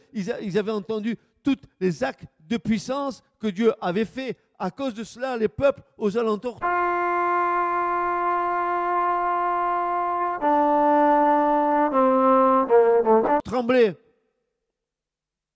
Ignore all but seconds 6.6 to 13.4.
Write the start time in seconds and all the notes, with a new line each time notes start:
6.62 F4
10.40 D4
11.91 C4
12.67 A#3
13.03 A3
13.27 D4